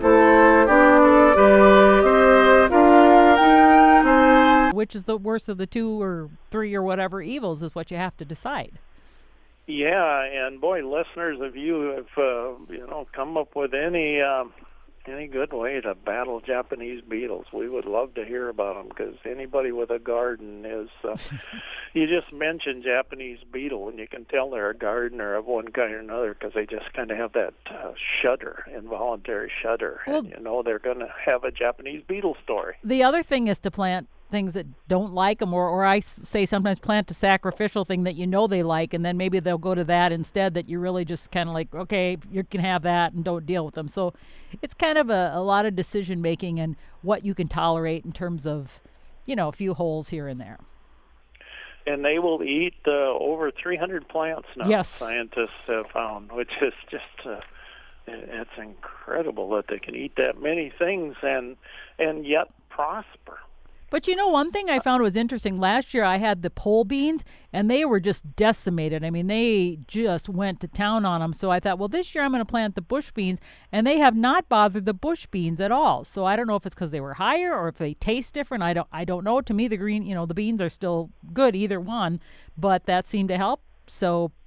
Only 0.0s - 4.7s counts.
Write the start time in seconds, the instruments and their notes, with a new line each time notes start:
0.00 bassoon A3, clarinet E4, oboe A4, flute C5
0.66 bassoon B3, clarinet D4, oboe G4, flute D5
1.03 oboe A4
1.34 bassoon G3, clarinet G4, oboe B4
2.00 bassoon C4, oboe C5, flute D#5
2.68 bassoon D4, clarinet F4, oboe A#4, flute F5
3.35 bassoon D#4, clarinet D#4, flute G5
4.03 bassoon C4, oboe C5, flute G#5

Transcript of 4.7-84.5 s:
which is the worst of the two or three or whatever evils is what you have to decide. Yeah, and boy, listeners, if you have uh, you know come up with any um, any good way to battle Japanese beetles, we would love to hear about them because anybody with a garden is. Uh, you just mentioned Japanese beetle, and you can tell they're a gardener of one kind or another because they just kind of have that uh, shudder, involuntary shudder, well, and you know they're going to have a Japanese beetle story. The other thing is to plant things that don't like them, or, or I say sometimes plant a sacrificial thing that you know they like, and then maybe they'll go to that instead that you really just kind of like, okay, you can have that and don't deal with them. So it's kind of a, a lot of decision making and what you can tolerate in terms of, you know, a few holes here and there. And they will eat uh, over 300 plants now, yes. scientists have found, which is just. Uh, it's incredible that they can eat that many things and and yet prosper. But you know, one thing I found was interesting. Last year I had the pole beans and they were just decimated. I mean, they just went to town on them. So I thought, well, this year I'm going to plant the bush beans and they have not bothered the bush beans at all. So I don't know if it's because they were higher or if they taste different. I don't, I don't know. To me, the green, you know, the beans are still good, either one, but that seemed to help. So